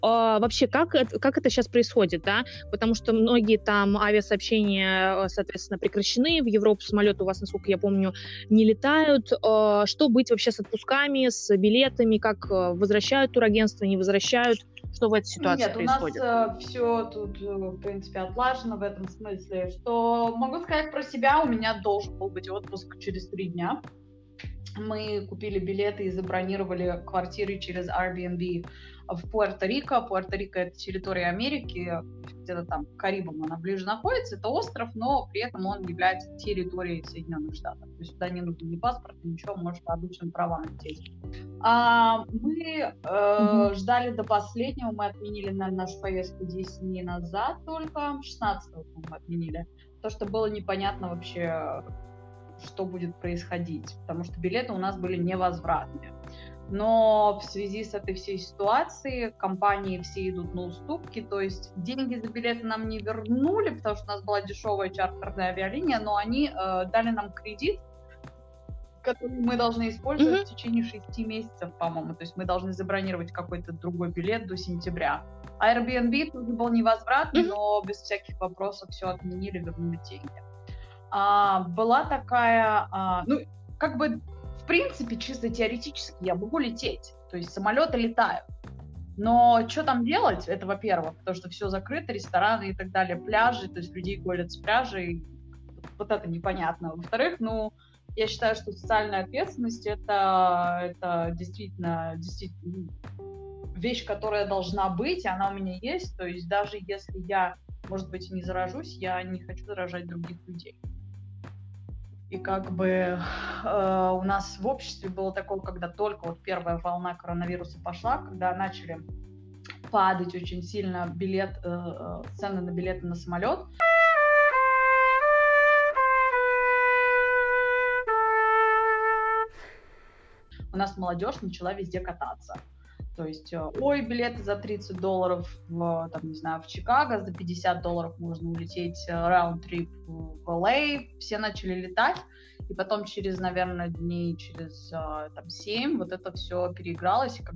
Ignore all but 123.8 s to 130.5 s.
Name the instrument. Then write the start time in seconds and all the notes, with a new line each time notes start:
trumpet
123.80 E5
124.15 D5
124.51 C5
125.20 D5
125.95 C5
126.31 B4
128.06 A4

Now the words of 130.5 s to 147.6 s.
у нас молодежь начала везде кататься. То есть, э, ой, билеты за 30 долларов в, там, не знаю, в Чикаго, за 50 долларов можно улететь раунд-трип э, в LA, все начали летать, и потом через, наверное, дней через э, там 7 вот это все переигралось, и как